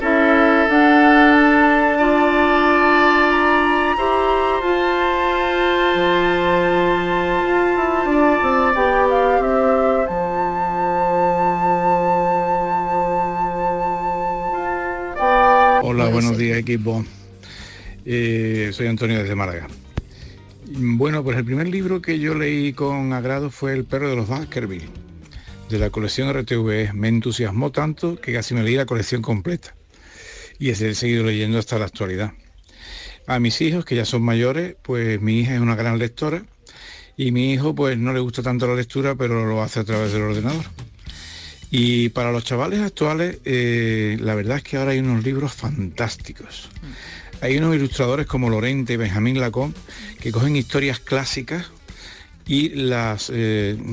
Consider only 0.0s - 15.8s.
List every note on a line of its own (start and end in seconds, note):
0.00 0.66 C#4
0.00 0.67 E4
0.00 1.98 A4
0.00 0.69 E5
0.68 3.96 D4
0.68 1.99 D4
0.68 1.33 F#5
1.33 3.30 A5
1.98 3.97 F4
1.98 3.96 D5
3.30 4.60 A#5
3.96 4.60 E4
3.96 4.62 G4
3.96 8.09 C5
4.60 5.92 F4
4.60 8.75 F4
4.60 8.73 A5
5.95 7.43 F3
7.43 7.76 F4
7.76 8.05 E4
8.05 8.38 D4
8.05 9.40 D5
8.42 8.74 C4
8.74 9.38 B3
8.74 10.06 G4
8.74 9.07 G5
9.09 9.42 F5
9.38 10.04 C4
9.38 15.14 C5
9.38 10.06 E5
10.06 14.51 F3
10.06 15.81 F4
10.06 15.17 A5
14.51 15.17 F4
15.14 15.81 B3
15.14 15.80 D5
15.14 15.81 G5